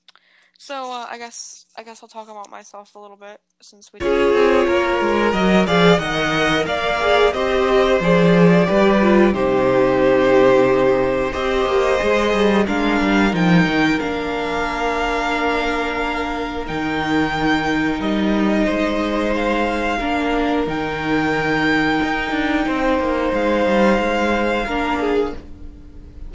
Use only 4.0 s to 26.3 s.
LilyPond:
<<
  \new Staff \with { instrumentName = "violin" } { \time 4/4 \tempo 4 = 90 cis''2 dis''8 f''8 fis''4 | f''4 dis''4 d''2 | c''2. dis''4~ | dis''4 f''4 g''4 f''4~ |
f''2. g''4~ | g''4 dis''2 f''4~ | f''4 g''2.~ | g''4 f''2. | }
  \new Staff \with { instrumentName = "violin" } { \time 4/4 gis'4 ais'4. d''8 dis''4 | d''4 c''2 b'4 | g'2. c''4~ | c''4 ais'2.~ |
ais'1~ | ais'2 c''2 | ais'1 | c''2. ais'8 gis'8 | }
  \new Staff \with { instrumentName = "viola" } { \time 4/4 f'2 fis'8 gis'8 ais'4~ | ais'8 gis'8 g'4 gis'4 g'8 f'8 | dis'2. g'4 | gis'4 d'4 dis'4 d'4~ |
d'2. dis'4~ | dis'1 | d'4 dis'2.~ | dis'2. d'4 | }
  \new Staff \with { instrumentName = "cello" } { \time 4/4 cis'8 c'8 ais8 gis8 fis8 f8 dis4 | ais4 c'4 f4 g4 | c2. c'8 ais8 | gis8 g8 gis8 g8 f8 dis8 ais4~ |
ais2. dis4~ | dis4 g4 gis2 | ais4 dis2 dis'8 d'8 | c'8 ais8 gis8 g8 gis4 ais4 | }
>>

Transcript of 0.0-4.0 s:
So uh, I guess I guess I'll talk about myself a little bit since we